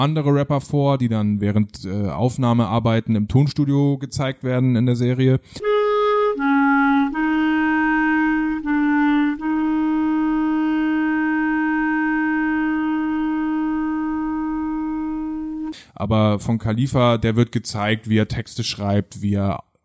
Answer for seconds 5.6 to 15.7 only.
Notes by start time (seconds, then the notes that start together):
5.60 G#4
6.35 C#4
7.11 D#4
8.61 D4
9.37 D#4